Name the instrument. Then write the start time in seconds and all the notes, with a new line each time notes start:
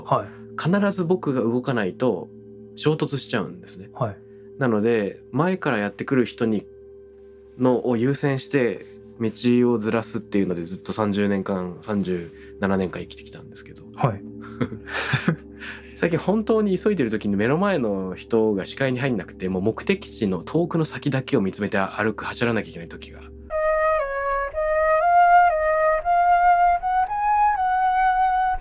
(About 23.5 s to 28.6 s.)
flute
23.50 D#5
23.99 C#5
24.53 D#5
25.00 F5
25.49 D#5
26.03 F5
26.80 F#5
27.08 G#5
27.55 F#5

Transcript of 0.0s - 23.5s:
はい。必ず僕が動かないと衝突しちゃうんですね。はい。なので、前からやってくる人に、のを優先して、道をずらすっていうのでずっと30年間、37年間生きてきたんですけど、はい。最近本当に急いでる時に目の前の人が視界に入んなくて、もう目的地の遠くの先だけを見つめて歩く、走らなきゃいけない時が、